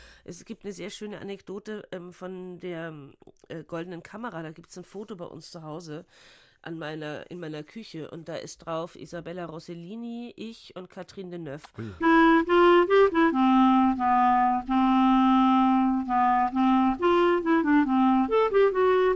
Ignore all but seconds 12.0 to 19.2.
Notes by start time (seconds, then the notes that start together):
12.00 E4
12.46 F4
12.87 G4
13.11 E4
13.32 C4
13.96 B3
14.67 C4
16.05 B3
16.52 C4
16.99 F4
17.42 E4
17.63 D4
17.84 C4
18.28 A4
18.51 G4
18.71 F#4